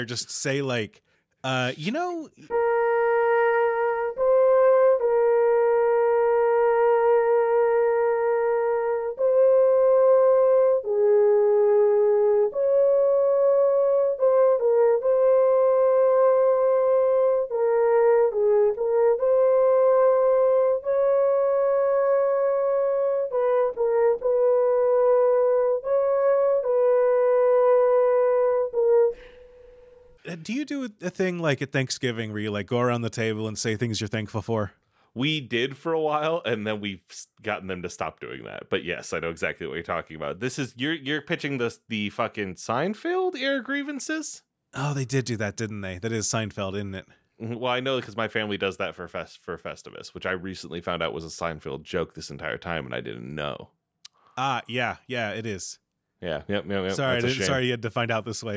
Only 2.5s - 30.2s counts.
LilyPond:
\new Staff \with { instrumentName = "horn" } { \time 4/4 \tempo 4 = 72 ais'2 c''4 ais'4~ | ais'1 | c''2 gis'2 | cis''2 c''8 ais'8 c''4~ |
c''2 ais'4 gis'8 ais'8 | c''2 cis''2~ | cis''4 b'8 ais'8 b'2 | cis''4 b'2~ b'8 ais'8 | }